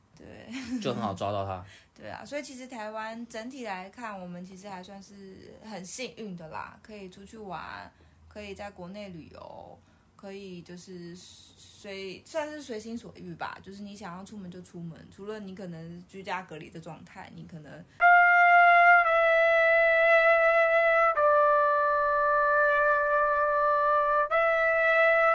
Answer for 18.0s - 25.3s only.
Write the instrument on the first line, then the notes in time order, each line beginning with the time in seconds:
trumpet
18.00 F5
19.04 E5
21.15 D5
24.30 E5